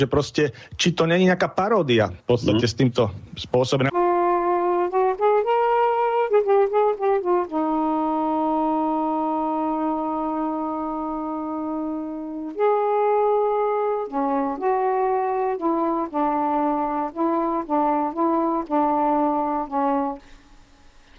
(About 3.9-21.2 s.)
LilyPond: \new Staff \with { instrumentName = "saxophone" } { \time 4/4 \tempo 4 = 118 f'2 fis'8 gis'8 ais'4~ | ais'8. gis'16 g'8 gis'8 g'8 f'8 dis'4~ | dis'1~ | dis'1~ |
dis'4 gis'2. | cis'4 fis'2 e'4 | d'2 e'4 d'4 | e'4 d'2 cis'4 | }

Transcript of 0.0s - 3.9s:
že proste, či to není nejaká paródia v podstate mm. s týmto spôsobené,